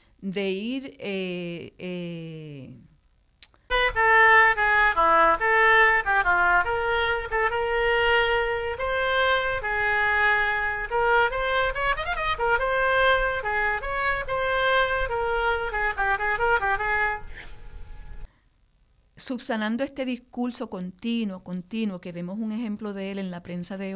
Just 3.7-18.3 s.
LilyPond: \new Staff \with { instrumentName = "oboe" } { \time 4/4 \tempo 4 = 142 b'8 a'4. gis'4 e'4 | a'4. g'8 f'4 ais'4~ | ais'8 a'8 ais'2. | c''2 gis'2~ |
gis'4 ais'4 c''4 cis''8 dis''16 f''16 | dis''8 ais'8 c''2 gis'4 | cis''4 c''2 ais'4~ | ais'8 gis'8 g'8 gis'8 ais'8 g'8 gis'4 | }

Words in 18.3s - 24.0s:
subsanando este discurso continuo, continuo, que vemos un ejemplo de él en la prensa de